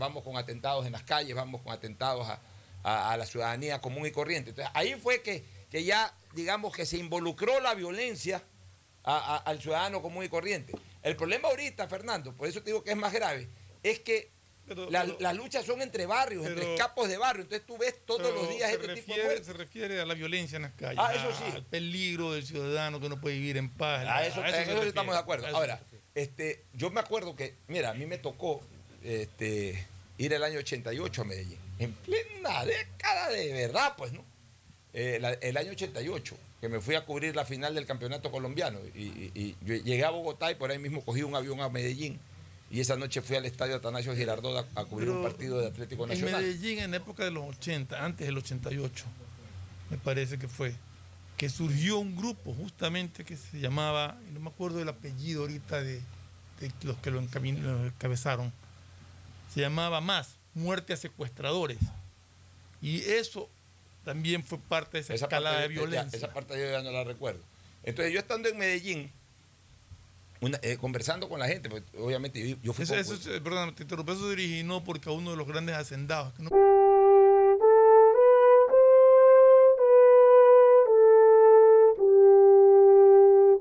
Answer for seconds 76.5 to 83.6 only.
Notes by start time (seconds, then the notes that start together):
76.50 G4
77.60 A4
78.14 B4
78.69 C5
79.78 B4
80.85 A4
81.98 G4